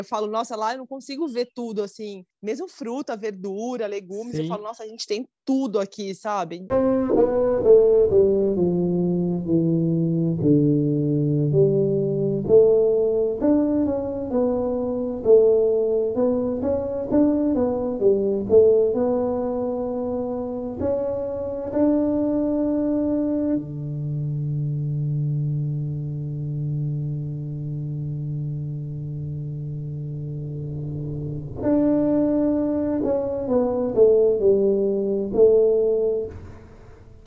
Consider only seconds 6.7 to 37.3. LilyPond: \new Staff \with { instrumentName = "tuba" } { \time 4/4 \tempo 4 = 65 c'8 b8 a8 g8 f4 e4 | d4~ d16 g4 a4 d'8 cis'16~ | cis'16 b4 a4 b8 cis'8 d'8 b16~ | b16 g8 a8 b2 cis'8.~ |
cis'16 d'2 d4.~ d16~ | d1~ | d2. d'4~ | d'8 cis'8 b8 a8 g4 a4 | }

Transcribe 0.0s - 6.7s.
Eu falo, nossa, lá eu não consigo ver tudo, assim, mesmo fruta, verdura, legumes, Sim. eu falo, nossa, a gente tem tudo aqui, sabe?